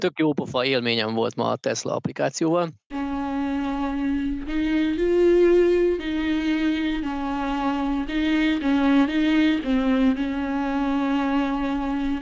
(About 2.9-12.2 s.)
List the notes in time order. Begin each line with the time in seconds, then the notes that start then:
2.90 C#4
4.47 D#4
4.97 F4
5.99 D#4
7.02 C#4
8.08 D#4
8.61 C#4
9.07 D#4
9.63 C4
10.15 C#4